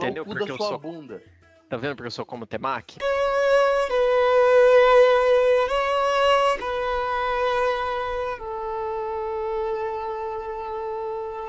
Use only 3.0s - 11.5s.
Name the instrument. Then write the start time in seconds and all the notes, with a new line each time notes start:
violin
3.00 C#5
3.89 B4
5.68 C#5
6.60 B4
8.38 A4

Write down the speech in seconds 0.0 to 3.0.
falar o cu Porque da sua sou- bunda. Tá vendo porque eu só como temaki?